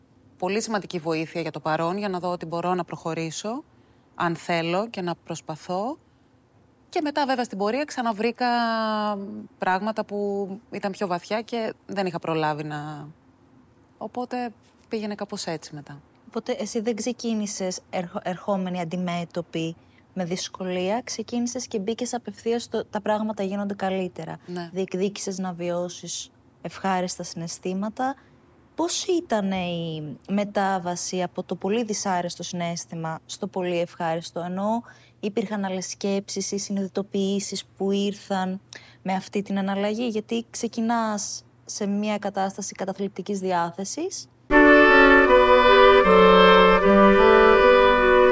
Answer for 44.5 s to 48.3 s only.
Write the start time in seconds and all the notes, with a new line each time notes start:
44.50 D4 F#4 A4 D5
44.88 C#4
45.26 B3 B4
45.66 G4
46.03 F#3 A4 C5
46.80 G3 G4 B4
47.17 A3
47.60 B3
47.97 F#4